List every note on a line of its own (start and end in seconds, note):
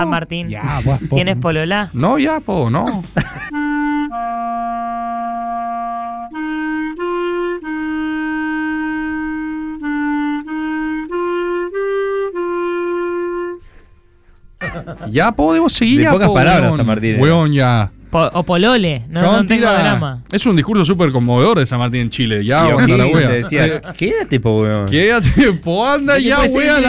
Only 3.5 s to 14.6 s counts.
3.50 4.09 D4
4.09 6.30 A#3
6.30 6.94 D#4
6.96 7.59 F4
7.61 9.80 D#4
9.80 10.43 D4
10.43 11.06 D#4
11.08 11.70 F4
11.70 12.32 G4
12.32 13.58 F4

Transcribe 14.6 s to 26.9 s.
ya podemos seguir. De ya, pocas po, palabras, weón. San Martín, eh. Weón, ya. Po- o Polole. No, no tengo tira- drama. Es un discurso súper conmovedor de San Martín en Chile. Ya, anda la wea. decía, quédate, po, weón. Quédate, po, anda ¿Qué ya, puede ser wea.